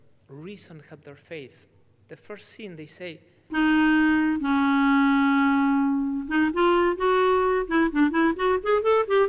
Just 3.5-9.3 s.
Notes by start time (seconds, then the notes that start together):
3.50 D#4
4.40 C#4
6.28 D#4
6.53 F4
6.96 F#4
7.67 E4
7.92 D4
8.10 E4
8.35 F#4
8.62 G#4
8.82 A4
9.07 G4